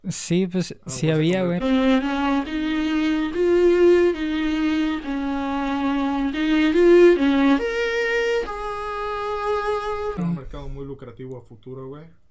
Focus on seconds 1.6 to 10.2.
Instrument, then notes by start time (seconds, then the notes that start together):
viola
1.60 C4
2.01 C#4
2.46 D#4
3.34 F4
4.14 D#4
5.04 C#4
6.33 D#4
6.73 F4
7.16 C#4
7.58 A#4
8.45 G#4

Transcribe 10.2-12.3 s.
un mercado muy lucrativo a futuro, güey.